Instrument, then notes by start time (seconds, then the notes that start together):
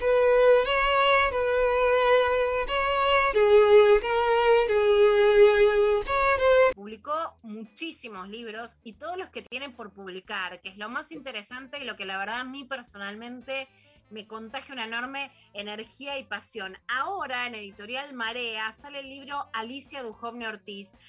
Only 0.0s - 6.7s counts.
violin
0.00 B4
0.65 C#5
1.31 B4
2.68 C#5
3.33 G#4
4.01 A#4
4.67 G#4
6.06 C#5
6.38 C5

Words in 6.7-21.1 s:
Publicó muchísimos libros y todos los que tienen por publicar, que es lo más interesante y lo que la verdad a mí personalmente me contagia una enorme energía y pasión. Ahora en Editorial Marea sale el libro Alicia Dujovne Ortiz,